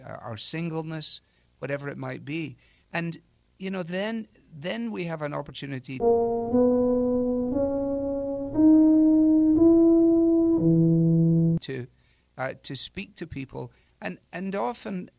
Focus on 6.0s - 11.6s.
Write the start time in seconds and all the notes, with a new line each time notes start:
6.00 A#3
6.51 B3
7.51 C#4
8.54 D#4
9.56 E4
10.58 E3